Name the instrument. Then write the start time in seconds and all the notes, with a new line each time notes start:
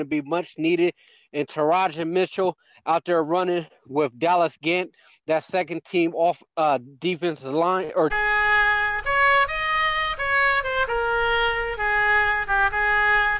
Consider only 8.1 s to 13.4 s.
oboe
8.10 G#4
9.05 C#5
9.47 D#5
10.17 C#5
10.63 C5
10.87 A#4
11.77 G#4
12.47 G4
12.71 G#4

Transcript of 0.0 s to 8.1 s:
to be much needed. And Teradja Mitchell out there running with Dallas Gant, that second team off uh, defensive line or